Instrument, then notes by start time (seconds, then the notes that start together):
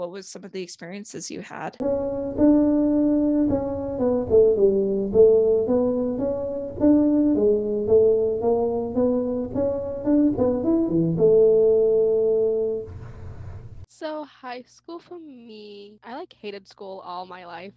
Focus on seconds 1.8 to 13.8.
tuba
1.80 C#4
2.37 D4
3.49 C#4
3.98 B3
4.30 A3
4.56 G3
5.13 A3
5.67 B3
6.18 C#4
6.80 D4
7.35 G#3
7.87 A3
8.41 A#3
8.94 B3
9.54 C#4
10.04 D4
10.37 B3
10.63 E4
10.89 E3
11.17 A3